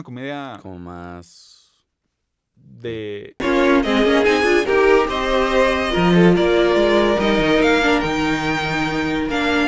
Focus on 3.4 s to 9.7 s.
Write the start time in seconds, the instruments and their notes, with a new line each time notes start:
3.40 cello A#3, viola C#4, violin F4 C#5
3.82 cello G#3, viola C4, violin G#4 D#5
4.04 cello A#3, viola C#4
4.24 cello C4, viola D#4, violin G#5
4.42 cello D4, viola F4
4.65 cello D#4, violin G4 A#4, viola G4
5.08 cello C4, violin C5 D#5
5.90 viola F4, violin A#4
5.96 cello F3
6.14 violin A4
6.34 cello A#3, violin A#4 D5
6.75 cello G#3
7.18 cello G3, viola D#4, violin D#5
7.38 cello D#3
7.60 cello A#3, violin F5
7.82 viola D4
8.00 cello D#3, viola D#4, violin G5
9.28 cello A#3, viola D4, violin F5